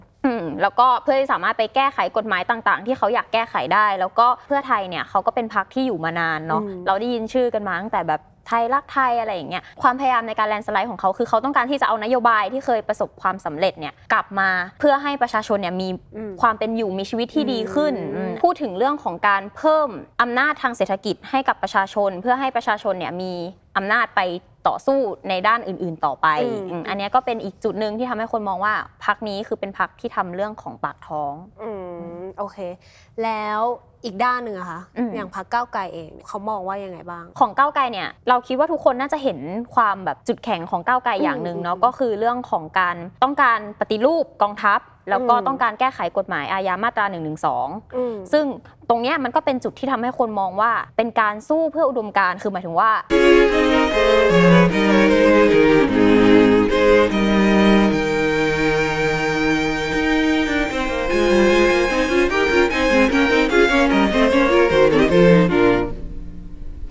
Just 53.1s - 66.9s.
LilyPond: <<
  \new Staff \with { instrumentName = "violin" } { \time 4/4 \tempo 4 = 150 cis''4 dis''2 cis''4 | dis''8 cis''8 c''4 ais'4 gis'4~ | gis'4 c''4 dis''2 | g''1~ |
g''1 | gis''2. g''4 | gis''4 g''4 f''4 dis''4 | cis''4 c''8 cis''16 dis''16 c''4 ais'4 | }
  \new Staff \with { instrumentName = "violin" } { \time 4/4 gis'4. ais'8 c''4 cis''8 b'8 | ais'4. gis'4 g'8 dis'4~ | dis'4 gis'4 ais'2~ | ais'1~ |
ais'2. c''4~ | c''2. ais'4 | c''4 ais'4 gis'8 cis''8 ais'8 c''8~ | c''8 ais'4 a'16 g'16 a'4 f'4 | }
  \new Staff \with { instrumentName = "viola" } { \time 4/4 f'4 dis'4 gis'2 | dis'2~ dis'8. cis'16 c'4~ | c'4 dis'2.~ | dis'1~ |
dis'1 | f'2 dis'8 f'8 g'8 f'8 | dis'8 c'8 cis'8 dis'8 f'8 cis'4 c'8 | cis'8 f'8 fis'8 c'8 f'8 dis'8 d'4 | }
  \new Staff \with { instrumentName = "cello" } { \time 4/4 cis'4 c'4 a4 f4 | g4 gis4 dis4 gis,4~ | gis,4 gis4 g2 | dis1~ |
dis4 dis'4. d'8 c'8 ais8 | gis8 g8 gis8 ais8 c'8 cis'8 dis'8 cis'8 | c'8 gis8 ais8 c'8 cis'8 ais8 g8 a8 | ais4 dis4 f4 ais,4 | }
>>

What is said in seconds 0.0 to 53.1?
อืมแล้วก็เพื่อที่สามารถไปแก้ไขกฎหมายต่างๆ ที่เขาอยากแก้ไขได้ แล้วก็เพื่อไทยเนี่ยเขาก็เป็นพรรคที่อยู่มานานเนาะอืม เราได้ยินชื่อกันมาตั้งแต่แบบไทยรักไทยอะไรอย่างเงี้ยความพยายามในการแลนด์สไลด์ของเขาคือเขาต้องการที่จะเอานโยบายที่เคยประสบความสำเร็จเนี่ยกลับมาเพื่อให้ประชาชนเนี่ยมี อืม ความเป็นอยู่มีชีวิตที่ดีขึ้นอืม อืมพูดถึงเรื่องของการเพิ่มอำนาจทางเศรษฐกิจให้กับประชาชน เพื่อให้ประชาชนเนี่ยมีอำนาจไปต่อสู้ในด้านอื่น ๆต่อไปอืม อืมอันเนี้ยก็เป็นอีกจุดหนึ่งที่ทำให้คนมองว่าพักนี้คือเป็นพักที่ทำเรื่องของปากท้อง อืมโอเคแล้วอีกด้านหนึ่งอะคะอืม อย่างพรรคก้าวไกลเองเขามองว่ายังไงบ้าง ของก้าวไกลเนี่ยเราคิดว่าทุกคนน่าจะเห็นความแบบจุดแข็งของก้าวไกลอย่างหนึ่งเนาะอืมก็คือเรื่องของการต้องการปฏิรูปกองทัพ แล้วก็อืมต้องการแก้ไขกฎหมายอาญามาตรา1นึ อืมซึ่งตรงเนี้ยมันก็เป็นจุดที่ทำให้คนมองว่าเป็นการสู้เพื่ออุดมการณ์คือหมายถึงว่า